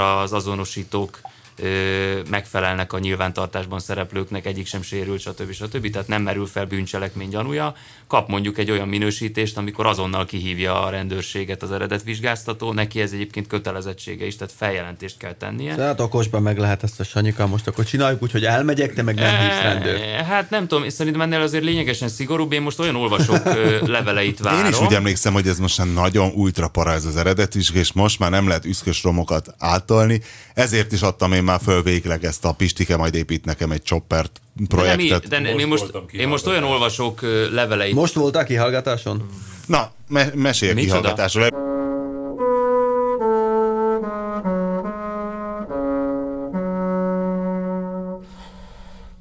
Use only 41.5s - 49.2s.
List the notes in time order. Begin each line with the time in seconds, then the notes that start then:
41.50 C#3
42.37 B3
43.18 A3
44.00 G#3
44.43 F#3
44.82 G#3
45.67 C#3
46.52 F#3